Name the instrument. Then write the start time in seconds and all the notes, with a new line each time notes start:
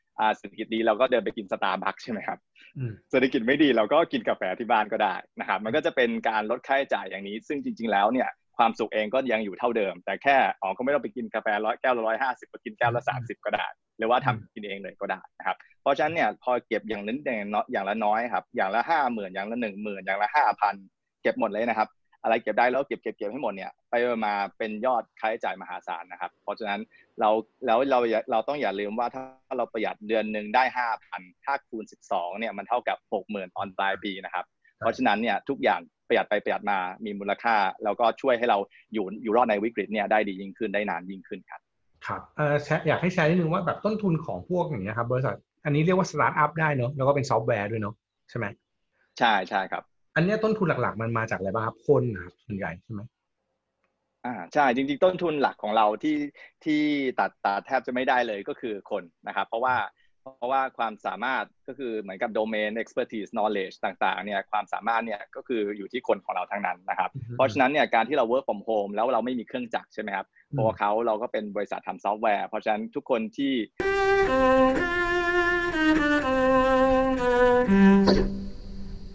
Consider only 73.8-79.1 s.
cello
73.80 G4
74.26 C4
74.78 F4
75.73 D#4
75.98 D4
76.22 C4
77.18 B3
77.66 G3